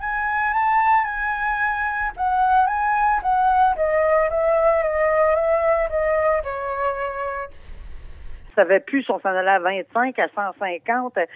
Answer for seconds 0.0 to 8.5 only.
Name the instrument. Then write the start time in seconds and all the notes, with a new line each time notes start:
flute
0.00 G#5
0.53 A5
1.04 G#5
2.16 F#5
2.66 G#5
3.22 F#5
3.76 D#5
4.30 E5
4.82 D#5
5.35 E5
5.89 D#5
6.43 C#5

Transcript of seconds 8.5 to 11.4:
savait plus si on s'en allait à 25, à 150,